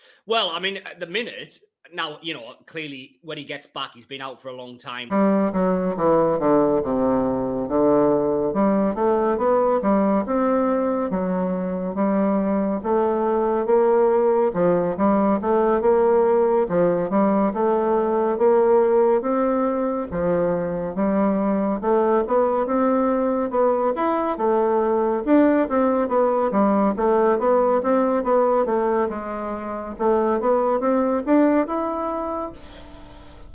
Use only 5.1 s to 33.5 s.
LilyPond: \new Staff \with { instrumentName = "bassoon" } { \time 4/4 \tempo 4 = 70 g8 fis8 e8 d8 c4 d4 | g8 a8 b8 g8 c'4 fis4 | g4 a4 ais4 f8 g8 | a8 ais4 f8 g8 a4 ais8~ |
ais8 c'4 f4 g4 a8 | b8 c'4 b8 e'8 a4 d'8 | c'8 b8 g8 a8 b8 c'8 b8 a8 | gis4 a8 b8 c'8 d'8 e'4 | }